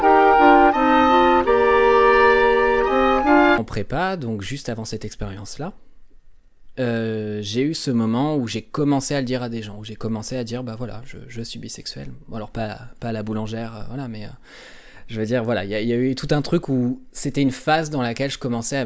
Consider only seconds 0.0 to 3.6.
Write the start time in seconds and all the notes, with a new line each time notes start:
0.00 D#4 G4 A#4 G5
0.37 D4 F4
0.72 C4 D#4 D#5 A5
1.08 F4
1.44 A#3 G4 D5 A#5
2.84 C4 D#5 G#5
3.23 D4 F4 F5